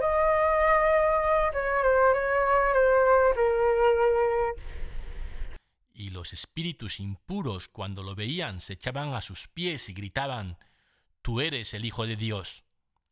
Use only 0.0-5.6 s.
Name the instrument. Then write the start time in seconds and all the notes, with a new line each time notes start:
flute
0.00 D#5
1.53 C#5
1.83 C5
2.13 C#5
2.73 C5
3.35 A#4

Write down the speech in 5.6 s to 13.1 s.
Y los espíritus impuros cuando lo veían se echaban a sus pies y gritaban, tú eres el Hijo de Dios.